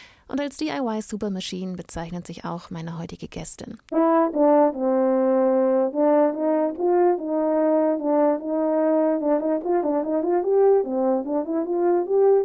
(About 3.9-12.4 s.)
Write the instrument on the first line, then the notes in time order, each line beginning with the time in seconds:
horn
3.92 E4
4.33 D4
4.73 C4
5.92 D4
6.33 D#4
6.78 F4
7.17 D#4
7.99 D4
8.39 D#4
9.20 D4
9.40 D#4
9.63 F4
9.83 D4
10.03 D#4
10.22 F4
10.43 G4
10.84 C4
11.24 D4
11.44 E4
11.65 F4
12.06 G4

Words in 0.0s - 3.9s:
Und als DIY Supermachine bezeichnet sich auch meine heutige Gästin.